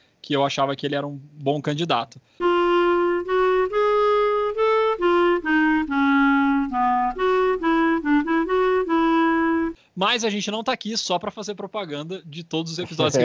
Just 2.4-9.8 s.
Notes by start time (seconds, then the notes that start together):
2.40 F4
3.25 F#4
3.70 G#4
4.55 A4
4.98 F4
5.41 D#4
5.87 C#4
6.69 B3
7.15 F#4
7.59 E4
8.01 D4
8.24 E4
8.45 F#4
8.85 E4